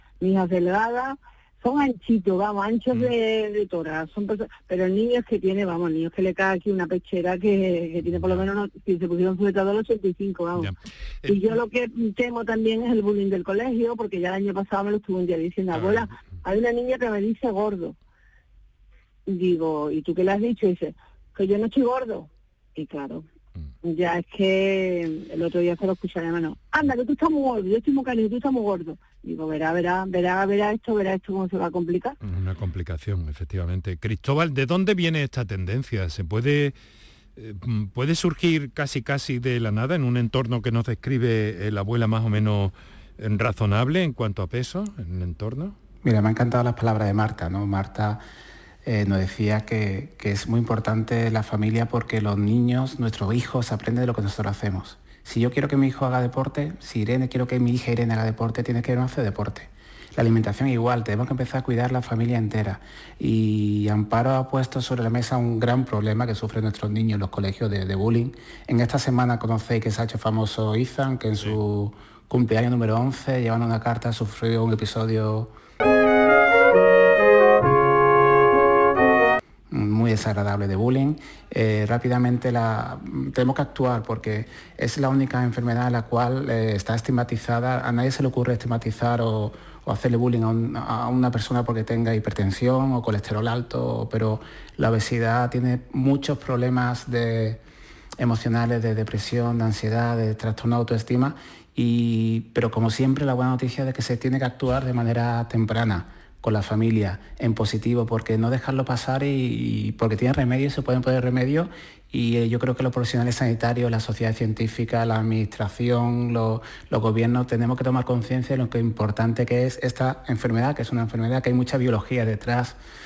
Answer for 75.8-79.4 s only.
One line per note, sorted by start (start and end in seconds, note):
75.80 76.27 C4
75.80 76.47 G#4
75.80 76.48 D#5
75.80 76.05 G#5
76.06 76.28 F#5
76.27 76.72 C#4
76.27 76.73 F5
76.50 76.61 A#4
76.50 77.18 C#5
76.61 76.72 B4
76.72 77.16 F#3
76.72 77.16 A#4
76.72 77.63 D#5
77.16 77.61 G#3
77.16 77.38 G#4
77.16 77.61 C5
77.38 77.61 F#4
77.61 78.51 C#3
77.61 78.95 F4
77.61 78.95 G#4
77.61 78.95 C#5
78.52 78.97 C#4
78.95 79.19 C4
78.95 79.39 F#4
78.95 79.18 A4
78.95 79.39 D#5
79.18 79.39 A#3
79.18 79.39 A#4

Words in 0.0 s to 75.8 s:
mi hija delgada son anchitos, vamos, anchos mm. de, de tora, son pero el niño es que tiene, vamos, el niño es que le cae aquí una pechera que, tiene por lo menos, si se pusieron al 85, vamos. Y eh, yo lo que temo también es el bullying del colegio, porque ya el año pasado me lo estuvo un día diciendo, abuela, hay una niña que me dice gordo. Digo, ¿y tú qué le has dicho? Y dice, que yo no estoy gordo. Y claro, ya es que el otro día se lo escuché de mano. Anda, que tú estás muy gordo, yo estoy muy caliente, tú estás muy gordo. Digo, verá, verá, verá, verá esto, verá esto cómo se va a complicar. Una complicación, efectivamente. Cristóbal, ¿de dónde viene esta tendencia? ¿Se puede, eh, puede surgir casi casi de la nada en un entorno que nos describe la abuela más o menos razonable en cuanto a peso en el entorno? Mira, me han encantado las palabras de Marta, ¿no? Marta eh, nos decía que, es muy importante la familia porque los niños, nuestros hijos, aprenden de lo que nosotros hacemos. Si yo quiero que mi hijo haga deporte, si Irene quiero que mi hija Irene haga deporte, tiene que ir a hacer deporte. La alimentación igual, tenemos que empezar a cuidar la familia entera. Y Amparo ha puesto sobre la mesa un gran problema que sufren nuestros niños en los colegios de, bullying. En esta semana conocéis que se ha hecho famoso Ethan, que en su cumpleaños número 11, llevando una carta, sufrió un episodio